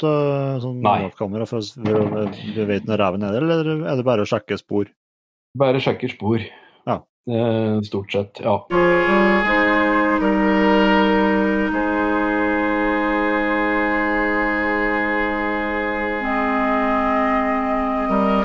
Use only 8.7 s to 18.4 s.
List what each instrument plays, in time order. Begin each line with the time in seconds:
8.70 bassoon F3, clarinet F4, oboe G#4, flute C#5
9.07 bassoon G3
9.43 bassoon G#3, clarinet D#4, flute C5
10.19 bassoon G3, flute A#4, oboe A#4
11.71 bassoon G#3, oboe G#4, flute C5
16.20 clarinet C4, flute D#5
18.08 bassoon G3, oboe A#4